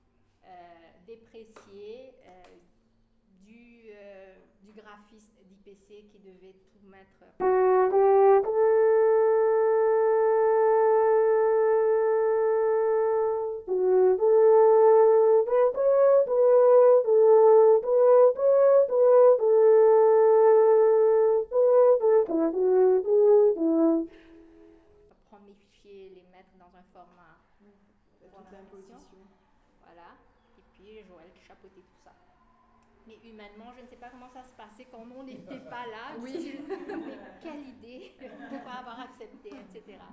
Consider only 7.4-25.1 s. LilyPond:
\new Staff \with { instrumentName = "horn" } { \time 4/4 \tempo 4 = 115 fis'4 g'4 a'2~ | a'1~ | a'1 | fis'4 a'2~ a'8 b'8 |
cis''4 b'4. a'4. | b'4 cis''4 b'4 a'4~ | a'2. b'4 | a'8 e'8 fis'4 gis'4 e'4 | }